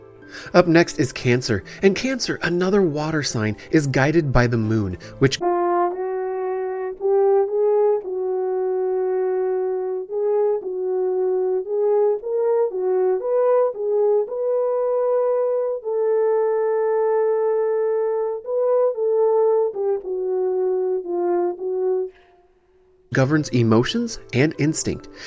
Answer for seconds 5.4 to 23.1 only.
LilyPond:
\new Staff \with { instrumentName = "horn" } { \time 4/4 \tempo 4 = 115 f'4 fis'2 g'4 | gis'4 fis'2.~ | fis'4 gis'4 fis'2 | gis'4 ais'4 fis'4 b'4 |
gis'4 b'2. | a'1~ | a'4 b'4 a'4. g'8 | fis'2 f'4 fis'4 | }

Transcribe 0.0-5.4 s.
Up next is Cancer, and Cancer, another water sign, is guided by the moon, which